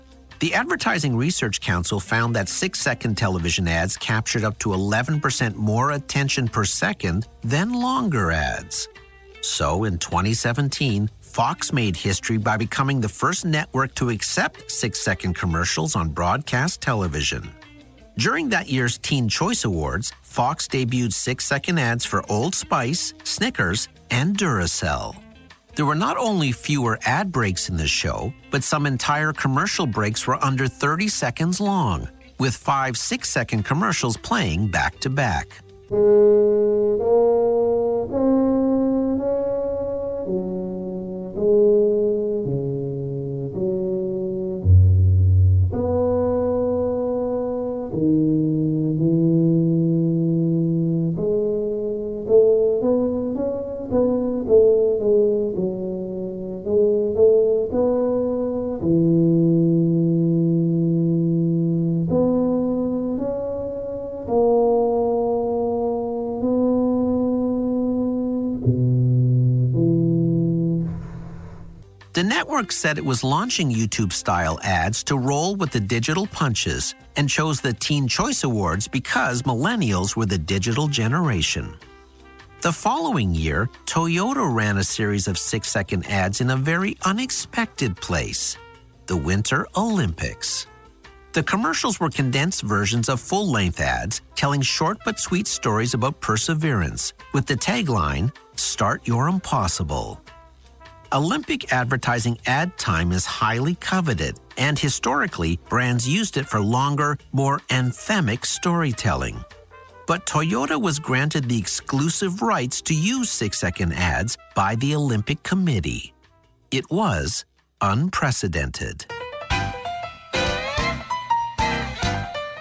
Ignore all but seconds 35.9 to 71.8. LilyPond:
\new Staff \with { instrumentName = "tuba" } { \time 4/4 \tempo 4 = 55 gis4 ais4 c'4 cis'4 | fis4 gis4 cis4 fis4 | fis,4 b2 dis4 | e2 gis4 a8 b8 |
cis'8 b8 a8 gis8 fis4 gis8 a8 | b4 e2. | b4 cis'4 ais2 | b2 b,4 e4 | }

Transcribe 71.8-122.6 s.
The network said it was launching YouTube style ads to roll with the digital punches and chose the Teen Choice Awards because millennials were the digital generation. The following year, Toyota ran a series of six second ads in a very unexpected place the Winter Olympics. The commercials were condensed versions of full length ads telling short but sweet stories about perseverance with the tagline Start Your Impossible. Olympic advertising ad time is highly coveted, and historically, brands used it for longer, more anthemic storytelling. But Toyota was granted the exclusive rights to use six second ads by the Olympic Committee. It was unprecedented.